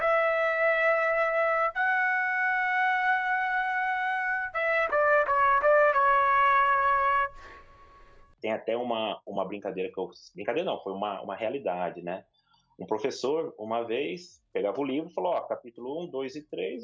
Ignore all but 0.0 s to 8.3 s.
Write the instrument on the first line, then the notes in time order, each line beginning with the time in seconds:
trumpet
0.00 E5
1.74 F#5
4.53 E5
4.91 D5
5.26 C#5
5.62 D5
5.93 C#5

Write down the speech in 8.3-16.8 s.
Tem até uma, uma brincadeira que eu... Brincadeira não, foi uma, uma realidade, né? Um professor, uma vez, pegava o livro e falou, ó, capítulo 1, 2 e 3,